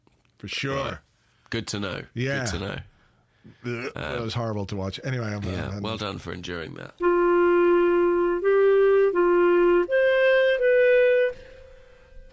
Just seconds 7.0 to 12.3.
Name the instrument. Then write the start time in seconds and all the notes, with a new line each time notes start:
clarinet
7.00 F4
8.41 G4
9.12 F4
9.88 C5
10.59 B4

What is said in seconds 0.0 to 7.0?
for sure. Good to know. Yeah. Good to know. Ugh, that um, was horrible to watch. Anyway, I'm, uh, Yeah, I'm- well done for enduring that.